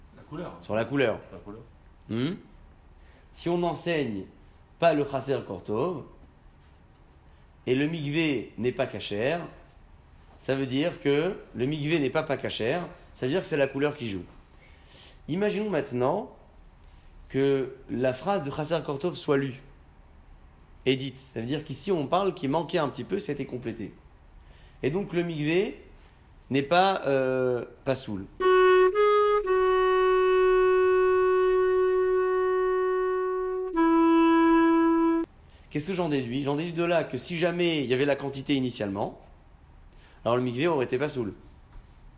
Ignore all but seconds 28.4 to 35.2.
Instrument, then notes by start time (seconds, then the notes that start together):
clarinet
28.40 F#4
28.91 G#4
29.43 F#4
33.73 E4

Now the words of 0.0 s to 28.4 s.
La couleur Sur la couleur. La couleur. Hmm? Si on n'enseigne pas le Chasser Kortov, et le Migvé n'est pas cachère, ça veut dire que le Migvé n'est pas pas cachère, ça veut dire que c'est la couleur qui joue. Imaginons maintenant que la phrase de Chasser Kortov soit lue et dite. Ça veut dire qu'ici on parle qu'il manquait un petit peu, ça a été complété. Et donc le Migvé n'est pas euh, pas.